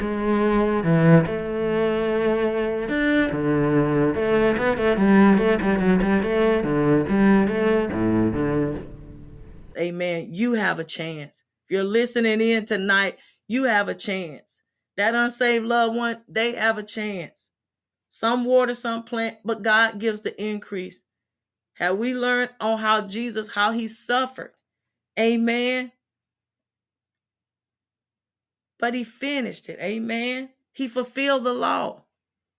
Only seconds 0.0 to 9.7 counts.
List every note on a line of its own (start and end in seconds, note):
0.00 0.83 G#3
0.83 1.25 E3
1.26 2.88 A3
2.88 3.30 D4
3.32 4.14 D3
4.14 4.56 A3
4.57 4.77 B3
4.77 4.97 A3
4.97 5.37 G3
5.37 5.58 A3
5.61 5.79 G3
5.79 6.00 F#3
6.02 6.22 G3
6.22 6.63 A3
6.63 7.05 D3
7.08 7.47 G3
7.47 7.89 A3
7.92 8.33 A2
8.33 8.74 D3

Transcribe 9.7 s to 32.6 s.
Amen. You have a chance. If you're listening in tonight, you have a chance. That unsaved loved one, they have a chance. Some water, some plant, but God gives the increase. Have we learned on how Jesus, how he suffered? Amen. But he finished it. Amen. He fulfilled the law.